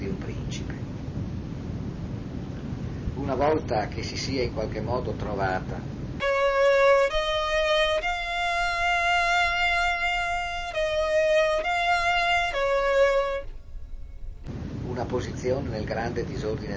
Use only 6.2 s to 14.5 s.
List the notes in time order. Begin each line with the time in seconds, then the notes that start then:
6.20 C#5
7.10 D#5
8.01 F5
10.73 D#5
11.63 F5
12.53 C#5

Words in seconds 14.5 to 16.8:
una posizione nel grande disordine